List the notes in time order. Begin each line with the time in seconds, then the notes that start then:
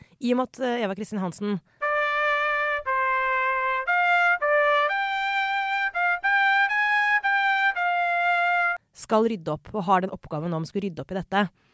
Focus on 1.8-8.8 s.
1.81 D5
2.85 C5
3.86 F5
4.40 D5
4.88 G5
5.93 F5
6.22 G5
6.68 G#5
7.23 G5
7.75 F5